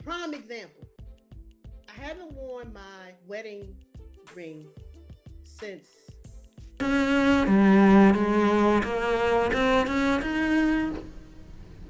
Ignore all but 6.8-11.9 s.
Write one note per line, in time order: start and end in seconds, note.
6.80 7.47 C#4
7.47 8.14 G3
8.14 8.82 G#3
8.83 9.51 A#3
9.53 9.87 C4
9.87 10.21 C#4
10.22 10.90 D#4